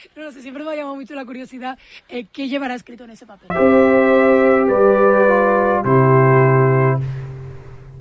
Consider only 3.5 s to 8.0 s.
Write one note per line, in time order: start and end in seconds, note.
3.50 5.27 G4
3.50 4.67 C5
3.50 4.65 E5
3.58 4.69 C4
4.67 5.84 G3
4.67 5.82 B4
4.67 5.83 D5
5.27 5.85 F4
5.82 6.99 C3
5.82 7.00 E4
5.82 6.97 G4
5.82 6.99 C5